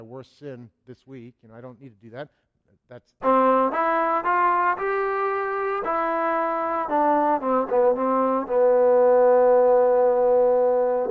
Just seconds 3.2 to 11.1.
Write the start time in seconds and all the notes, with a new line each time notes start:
3.22 C4
3.72 E4
4.24 F4
4.77 G4
5.84 E4
6.88 D4
7.40 C4
7.69 B3
7.95 C4
8.46 B3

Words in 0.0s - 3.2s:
worst sin this week. You know, I don't need to do that. That's